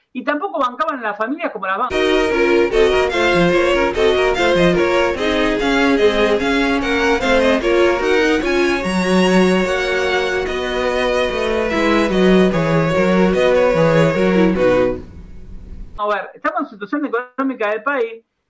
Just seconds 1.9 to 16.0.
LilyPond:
<<
  \new Staff \with { instrumentName = "violin" } { \time 4/4 \tempo 4 = 147 dis''4 ais'4 dis''4 f''4 | cis''4 dis''4 f''8 dis''8 cis''4 | dis''4 f''4 dis''4 f''4 | fis''4 f''8 dis''8 cis''4 fis''4 |
gis''4 ais''2 fis''4~ | fis''4 dis''2. | e''4 dis''4 cis''2 | dis''8 cis''2~ cis''8 b'4 | }
  \new Staff \with { instrumentName = "violin" } { \time 4/4 ais'2 a'8 ais'8 c''4~ | c''8 ais'8 a'8 ais'8 c''4 ais'4 | gis'1 | ais'4 c''4 ais'2 |
cis''1~ | cis''4 b'2.~ | b'2. ais'4 | b'2 ais'4 fis'4 | }
  \new Staff \with { instrumentName = "viola" } { \time 4/4 fis'4 f'4 fis'4 f'4~ | f'4 fis'4 f'2 | dis'4 cis'4 gis4 cis'4~ | cis'4 c'4 f'4 fis'8 dis'8 |
f'4 fis'2.~ | fis'1 | e'4 fis'4 gis'4 fis'4~ | fis'4 gis'4 fis'8 e'8 dis'4 | }
  \new Staff \with { instrumentName = "cello" } { \time 4/4 dis'4 cis'4 c'8 ais8 a8 f8 | ais8 cis'8 c'8 ais8 a8 f8 ais4 | c'4 cis'4 c'4 cis'4 | ais4 a4 ais4 dis'4 |
cis'4 fis2 ais4~ | ais4 b2 a4 | gis4 fis4 e4 fis4 | b4 e4 fis4 b,4 | }
>>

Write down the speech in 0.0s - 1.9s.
y tampoco bancaban en las familias como las van.